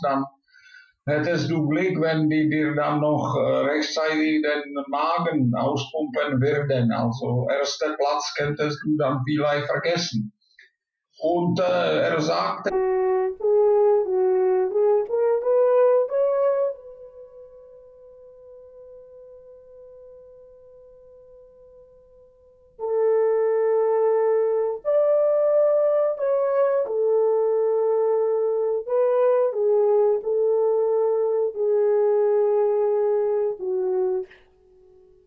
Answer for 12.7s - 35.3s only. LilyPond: \new Staff \with { instrumentName = "horn" } { \time 4/4 \tempo 4 = 89 fis'4 gis'4 fis'4 gis'8 ais'8 | b'4 cis''4 b'2~ | b'1~ | b'2. a'4~ |
a'2 d''2 | cis''4 a'2. | b'4 gis'4 a'2 | gis'2. fis'4 | }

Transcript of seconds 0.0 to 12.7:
dann hättest du Glück, wenn die dir dann noch äh, rechtzeitig den Magen auspumpen würden. Also erster Platz könntest du dann vielleicht vergessen. Und äh, er sagte,